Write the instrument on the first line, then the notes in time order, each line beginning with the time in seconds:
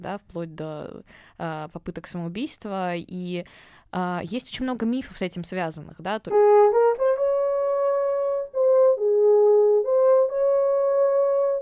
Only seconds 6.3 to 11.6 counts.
horn
6.30 G#4
6.72 A#4
6.98 C5
7.16 C#5
8.53 C5
8.97 G#4
9.84 C5
10.29 C#5